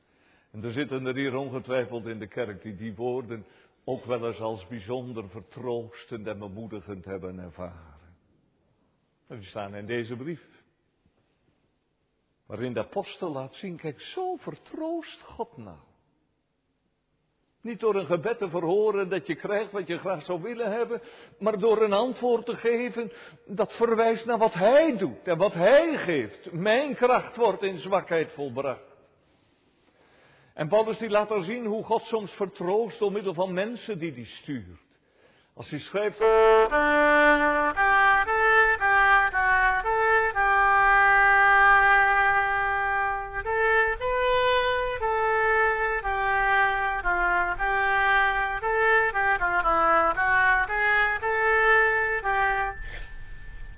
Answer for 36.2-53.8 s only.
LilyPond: \new Staff \with { instrumentName = "oboe" } { \time 4/4 \tempo 4 = 116 a4 d'2 g'4 | a'4 g'4 fis'4 a'4 | g'1~ | g'2 a'4 b'4~ |
b'4 a'2 g'4~ | g'4 f'4 g'2 | a'4 g'8 f'8 e'4 fis'4 | gis'4 a'2 g'4 | }